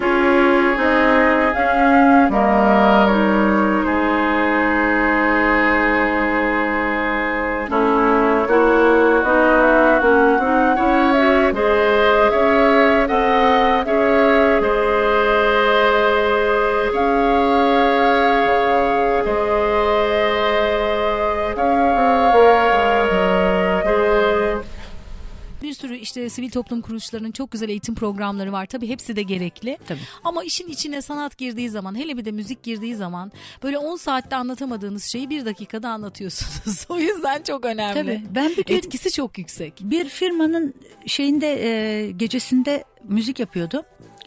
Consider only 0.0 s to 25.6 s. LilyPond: <<
  \new Staff \with { instrumentName = "flute" } { \time 4/4 \tempo 4 = 78 cis''4 dis''4 f''4 dis''4 | cis''4 c''2.~ | c''2 cis''2 | dis''8 e''8 fis''4. e''8 dis''4 |
e''4 fis''4 e''4 dis''4~ | dis''2 f''2~ | f''4 dis''2. | f''2 dis''2 | }
  \new Staff \with { instrumentName = "oboe" } { \time 4/4 gis'2. ais'4~ | ais'4 gis'2.~ | gis'2 e'4 fis'4~ | fis'2 cis''4 c''4 |
cis''4 dis''4 cis''4 c''4~ | c''2 cis''2~ | cis''4 c''2. | cis''2. c''4 | }
  \new Staff \with { instrumentName = "clarinet" } { \time 4/4 f'4 dis'4 cis'4 ais4 | dis'1~ | dis'2 cis'4 e'4 | dis'4 cis'8 dis'8 e'8 fis'8 gis'4~ |
gis'4 a'4 gis'2~ | gis'1~ | gis'1~ | gis'4 ais'2 gis'4 | }
  \new Staff \with { instrumentName = "bassoon" } { \time 4/4 cis'4 c'4 cis'4 g4~ | g4 gis2.~ | gis2 a4 ais4 | b4 ais8 c'8 cis'4 gis4 |
cis'4 c'4 cis'4 gis4~ | gis2 cis'2 | cis4 gis2. | cis'8 c'8 ais8 gis8 fis4 gis4 | }
>>